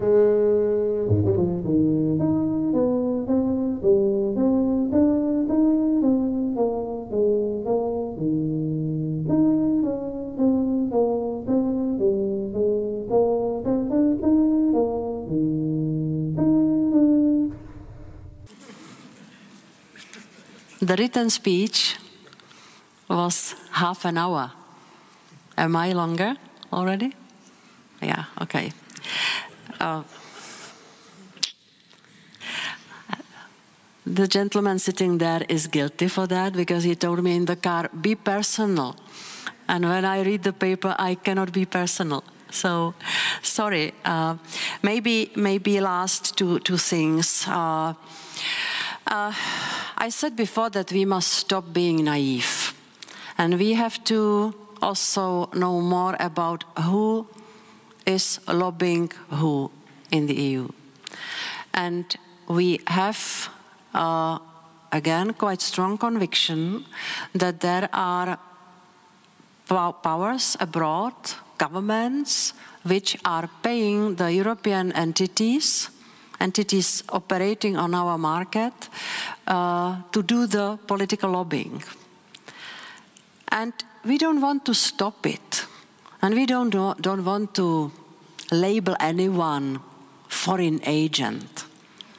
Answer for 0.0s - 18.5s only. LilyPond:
\new Staff \with { instrumentName = "tuba" } { \time 4/4 \tempo 4 = 110 gis2 gis,16 g16 f8 dis4 | dis'4 b4 c'4 g4 | c'4 d'4 dis'4 c'4 | ais4 gis4 ais4 dis4~ |
dis4 dis'4 cis'4 c'4 | ais4 c'4 g4 gis4 | ais4 c'8 d'8 dis'4 ais4 | dis2 dis'4 d'4 | }